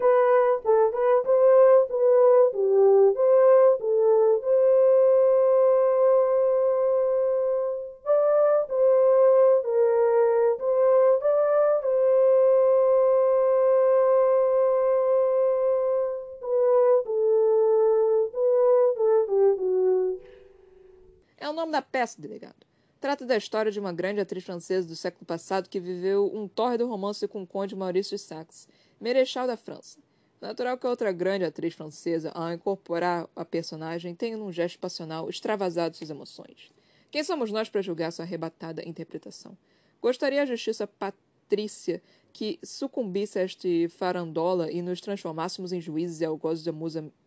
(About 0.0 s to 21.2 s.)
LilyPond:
\new Staff \with { instrumentName = "horn" } { \time 4/4 \tempo 4 = 95 b'4 a'8 b'8 c''4 b'4 | g'4 c''4 a'4 c''4~ | c''1~ | c''8. d''4 c''4. ais'8.~ |
ais'8. c''4 d''4 c''4~ c''16~ | c''1~ | c''2 b'4 a'4~ | a'4 b'4 a'8 g'8 fis'4 | }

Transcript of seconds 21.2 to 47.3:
É o nome da peça, delegado. Trata da história de uma grande atriz francesa do século passado que viveu um tórrido romance com o conde Maurício de Saxe, Merechal da França. Natural que outra grande atriz francesa, ao incorporar a personagem, tenha num gesto passional extravasado suas emoções. Quem somos nós para julgar sua arrebatada interpretação? Gostaria a justiça patrícia que sucumbisse a este farandola e nos transformássemos em juízes e algozes da musa